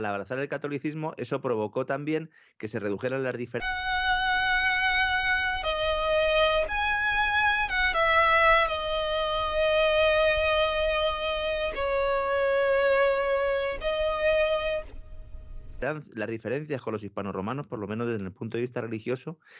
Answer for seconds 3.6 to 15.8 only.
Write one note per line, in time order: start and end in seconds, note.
3.60 5.63 F#5
5.63 6.65 D#5
6.68 7.69 G#5
7.69 7.94 F#5
7.94 8.67 E5
8.67 11.72 D#5
11.74 13.78 C#5
13.81 14.82 D#5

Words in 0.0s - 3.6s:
abrazar el catolicismo, eso provocó también que se redujeran las,